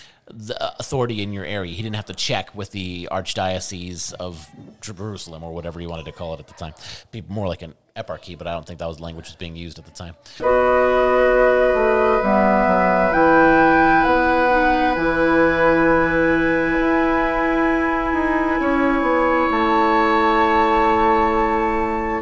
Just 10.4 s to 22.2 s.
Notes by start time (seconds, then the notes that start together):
10.40 B3 F#4 B4 D#5
11.73 A3
12.22 G3 B3 E5
12.66 F#3
13.11 E3 E4 G5
14.03 B3 F#5
14.48 D#4
14.95 E3 E4 G#5
16.79 E4
18.13 D#4
18.59 C#4 C#5
19.01 B3
19.50 A3 A5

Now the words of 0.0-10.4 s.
the authority in your area. He didn't have to check with the archdiocese of Jerusalem or whatever you wanted to call it at the time. Be more like an eparchy, but I don't think that was language was being used at the time.